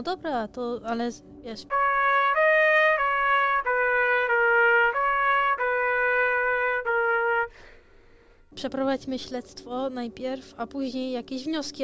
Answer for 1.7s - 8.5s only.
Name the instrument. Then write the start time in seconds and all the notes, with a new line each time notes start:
trumpet
1.70 C#5
2.35 D#5
2.97 C#5
3.65 B4
4.28 A#4
4.93 C#5
5.58 B4
6.85 A#4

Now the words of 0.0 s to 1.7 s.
dobra, to ale wiesz,